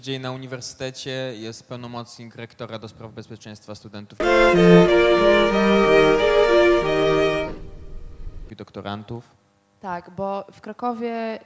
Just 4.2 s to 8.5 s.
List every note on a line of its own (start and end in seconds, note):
4.20 4.52 A3
4.20 5.50 F4
4.20 4.55 C5
4.20 4.54 F5
4.52 4.85 F3
4.52 4.88 A4
4.52 4.87 D#5
4.85 5.17 A#3
4.85 7.50 A#4
4.85 5.52 D5
5.18 5.50 G#3
5.50 5.83 G3
5.50 6.17 G4
5.50 6.17 D#5
5.86 6.19 D#3
6.17 6.81 A#3
6.17 6.49 G#4
6.17 6.84 D5
6.49 6.81 F4
6.81 7.46 D#3
6.81 7.46 G4
6.81 7.50 D#5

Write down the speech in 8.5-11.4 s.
i doktorantów. Tak, bo w Krakowie